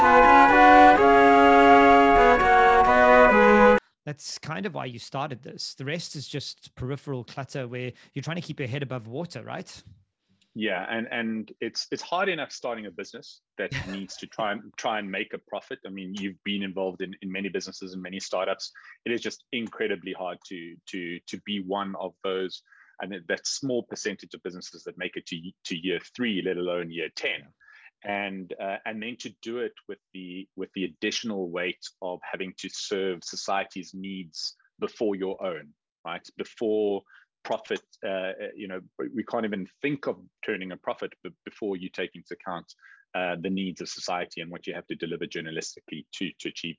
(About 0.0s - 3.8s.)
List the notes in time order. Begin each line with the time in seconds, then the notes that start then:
0.00 B3 F4 B4 G#5
0.25 C#4
0.49 D4 F#4 F#5
0.95 C#4 G#4 C#5 F5
2.16 B3
2.36 A#3 F#4 F#5
2.85 B3 B4 D#5
3.29 G#3 G#4 B4